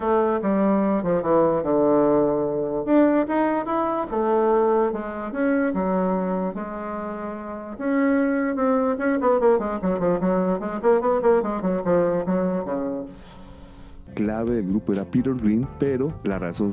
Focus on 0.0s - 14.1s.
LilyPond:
\new Staff \with { instrumentName = "bassoon" } { \time 4/4 \tempo 4 = 147 a4 g4. f8 e4 | d2. d'4 | dis'4 e'4 a2 | gis4 cis'4 fis2 |
gis2. cis'4~ | cis'4 c'4 cis'8 b8 ais8 gis8 | fis8 f8 fis4 gis8 ais8 b8 ais8 | gis8 fis8 f4 fis4 cis4 | }